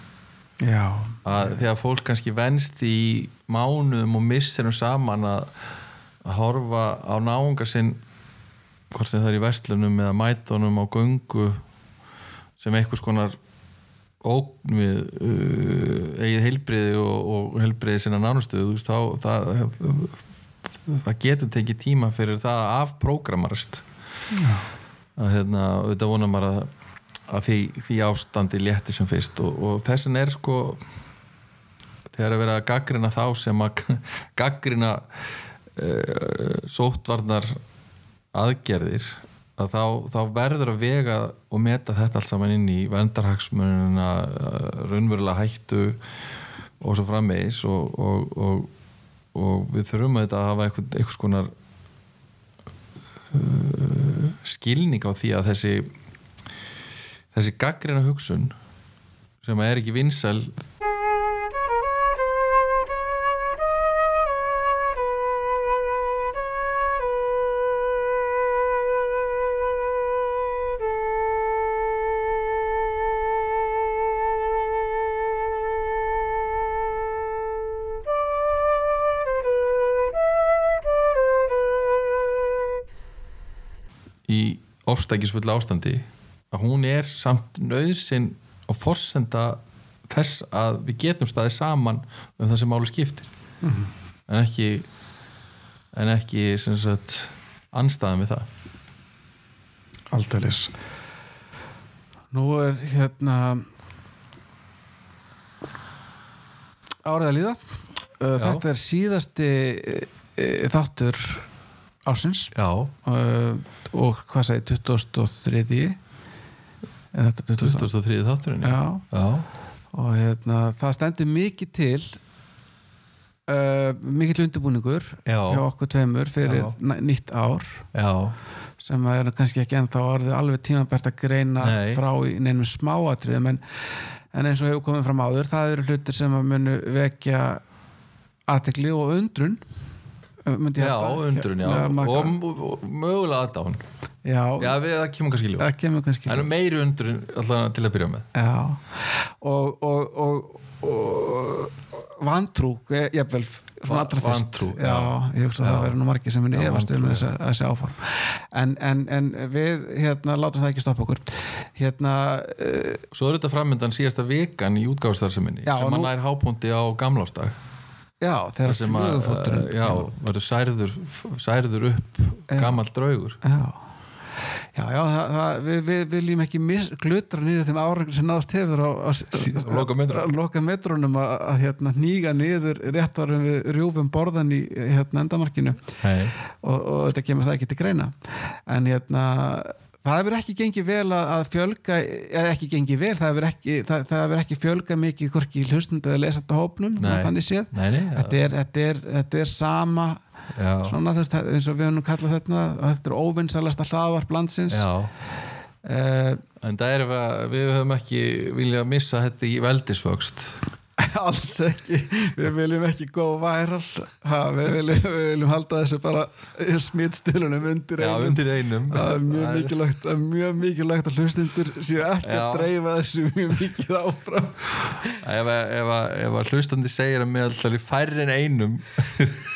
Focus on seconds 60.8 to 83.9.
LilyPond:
\new Staff \with { instrumentName = "flute" } { \time 4/4 \tempo 4 = 87 gis'4 cis''16 ais'16 cis''8 c''4 cis''4 | dis''4 cis''4 b'2 | cis''4 b'2.~ | b'2~ b'8 a'4.~ |
a'1~ | a'1~ | a'4 d''4.~ d''16 c''16 b'4 | e''4 d''8 c''8 b'2 | }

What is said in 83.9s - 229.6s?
í ofstækisfull ástandi að hún er samt nöðsinn og forsenda þess að við getum staðið saman um það sem máli skiptir. En ekki en ekki sagt anstæðan við það. Aldeilis. Nú er hérna árið að líða. Þetta er síðasti þáttur ársins uh, og hvað segi 23. Þetta 23. 2003 þátturinn Já, Já, og hérna, það stendur mikið til uh, mikill undirbúningur Já. hjá okkur tveimur fyrir nýtt ár já, sem að er kannski ekki ennþá orðið alveg tímabært að greina Nei. frá í neinum smáatriðum en, en eins og hefur komið fram áður það eru hlutir sem að munu vekja aðtekli og undrun myndi ég halda, undrun, já. Og, og, og mögulega aðdáun. Já, Já, við, það kemur kannski ljós. Það kemur kannski En meiri undrun alltaf til að byrja með. Já. Og, og, og, og vantrú eh, jafnvel svona allra fyrst. vantrú, já, já. ég hugsa að það verður nú margir sem muni efast um þessi, áform. En, en, en við hérna látum það ekki stoppa okkur. Hérna uh, Svo er þetta framöndan síðasta vikan í útgáfstarfseminni Já, sem nú- að nær hápunkti á gamlástag já, þegar flugufótturinn uh, já, verður særður, særður upp Já. gamall draugur. Já. Já, já, það, það, við, við viljum ekki glutra niður þeim árangur sem náðast hefur á, á, Á loka metrunum. á loka metrunum að, að hérna, nýga niður rétt árum við rjúfum borðan í hérna, endamarkinu. Og, og þetta kemur það ekki til greina. En hérna það hefur ekki gengið vel að, að fjölga eða ekki gengið vel, það hefur ekki, það, það hefur ekki fjölga mikið hvorki hlustund eða lesandi hópnum, þannig séð. Nei, nei, þetta, er, þetta, er, þetta er sama Já. svona þú veist, eins og við höfum kallað þetta þetta er óvinnsalasta hlaðvarp landsins. Uh, en það er við, við höfum ekki viljað missa þetta í veldisvöxt alls ekki. Við viljum ekki góða væral ha, við, viljum, við viljum halda þessu bara smittstilunum undir Já, einum. undir einum. Það er mjög er- mikilvægt það er mjög mikilvægt að hlustundur séu ekki Já. að dreifa þessu mjög mikið áfram. Ef, ef, ef að hlustandi segir að meðal færri en einum